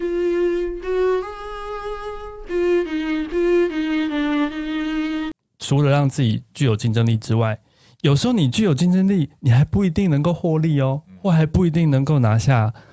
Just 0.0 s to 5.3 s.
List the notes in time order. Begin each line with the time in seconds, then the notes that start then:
0.00 F4
0.83 F#4
1.21 G#4
2.49 F4
2.85 D#4
3.32 F4
3.69 D#4
4.09 D4
4.50 D#4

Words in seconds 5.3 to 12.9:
除了让自己具有竞争力之外，有时候你具有竞争力，你还不一定能够获利哦，或还不一定能够拿下